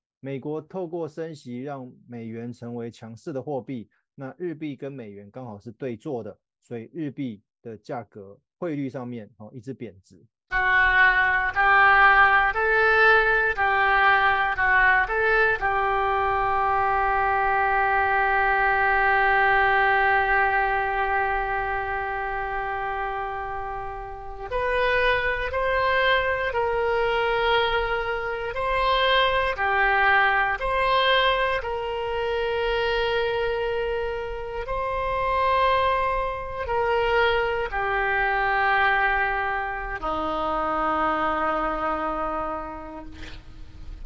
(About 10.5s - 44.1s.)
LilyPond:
\new Staff \with { instrumentName = "oboe" } { \time 4/4 \tempo 4 = 59 fis'4 g'4 a'4 g'4 | fis'8 a'8 g'2.~ | g'1~ | g'4.~ g'16 b'4 c''4 ais'16~ |
ais'4.~ ais'16 c''4 g'4 c''16~ | c''8. ais'2. c''16~ | c''4.~ c''16 ais'4 g'4~ g'16~ | g'4 dis'2. | }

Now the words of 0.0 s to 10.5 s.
美国透过升息让美元成为强势的货币，那日币跟美元刚好是对做的，所以日币的价格汇率上面哦一直贬值。